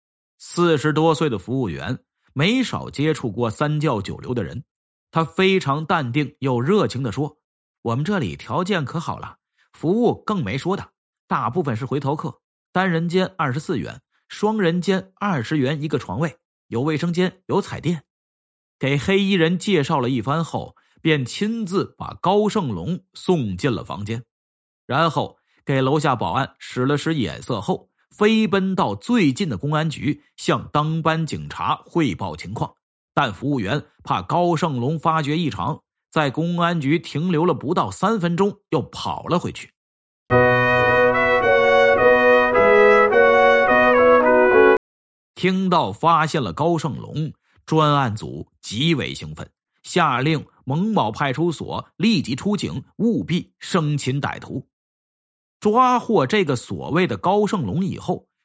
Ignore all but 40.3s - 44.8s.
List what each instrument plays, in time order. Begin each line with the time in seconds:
40.30 tuba B2, trombone F#4, horn B4, trumpet D#5
40.86 tuba B3
41.13 trumpet E5
41.41 tuba A#3, horn C#5, trumpet F#5
41.97 tuba B3, horn B4, trumpet D#5
42.52 tuba G#3, trombone G#4, trumpet E5
43.10 tuba A#3, trombone F#4, horn C#5, trumpet F#5
43.66 tuba B3, horn B4, trumpet D#5
43.93 trombone E4, trumpet C#5
44.20 trombone D#4, horn F#4, trumpet B4
44.51 tuba A3, trombone C#4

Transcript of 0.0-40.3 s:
四十多岁的服务员没少接触过三教九流的人，他非常淡定又热情的说：“我们这里条件可好了，服务更没说的，大部分是回头客，单人间二十四元，双人间二十元一个床位，有卫生间，有彩电。”给黑衣人介绍了一番后，便亲自把高胜龙送进了房间，然后给楼下保安使了使眼色后，飞奔到最近的公安局向当班警察汇报情况。但服务员怕高胜龙发觉异常，在公安局停留了不到三分钟，又跑了回去。